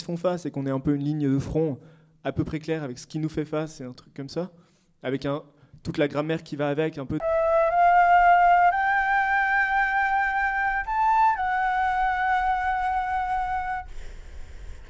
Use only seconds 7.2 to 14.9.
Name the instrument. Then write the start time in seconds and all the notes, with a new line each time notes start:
flute
7.20 E5
7.70 F5
8.71 G5
10.86 A5
11.36 F#5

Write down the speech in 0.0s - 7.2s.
se font face et qu'on ait un peu une ligne de front à peu près claire avec ce qui nous fait face et un truc comme ça, avec toute la grammaire qui va avec, un peu